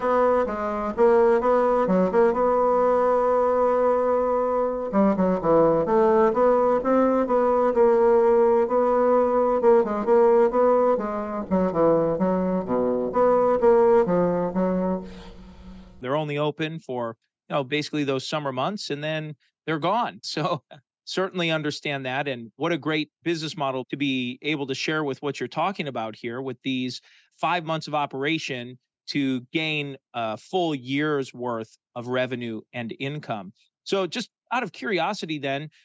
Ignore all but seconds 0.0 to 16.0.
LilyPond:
\new Staff \with { instrumentName = "bassoon" } { \time 4/4 \tempo 4 = 128 b4 gis4 ais4 b4 | fis8 ais8 b2.~ | b2~ b8 g8 fis8 e8~ | e8 a4 b4 c'4 b8~ |
b8 ais2 b4.~ | b8 ais8 gis8 ais4 b4 gis8~ | gis8 fis8 e4 fis4 b,4 | b4 ais4 f4 fis4 | }